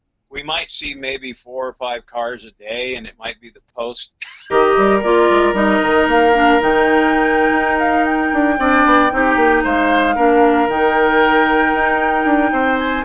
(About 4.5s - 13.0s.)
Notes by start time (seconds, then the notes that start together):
4.50 D#3 G4 A#4 D#5
4.77 G3
5.02 A#3 F4 D5
5.30 G#3
5.53 G3 D#4 D#5
5.81 D#3
6.06 A#3 F5
6.33 D4
6.60 D#3 D#4 G5
7.51 D#4
7.79 F5
8.04 G5
8.33 D4
8.58 C4 D4 D5
8.85 B3
9.11 C4 D#4 G4
9.36 A#3
9.63 G#3 C5 F5
10.15 A#3 D4 A#4
10.67 D#3 D#4 G5
11.73 D#4
12.24 D4
12.51 C4 C5
12.78 G#5